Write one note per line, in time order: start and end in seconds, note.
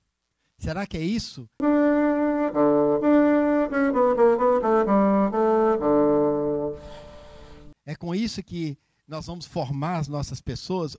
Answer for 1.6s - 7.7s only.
1.60 2.52 D4
2.53 2.99 D3
3.00 3.69 D4
3.70 3.92 C#4
3.92 4.15 B3
4.16 4.37 A#3
4.37 4.60 B3
4.62 4.85 A3
4.85 5.31 G3
5.31 5.77 A3
5.79 6.71 D3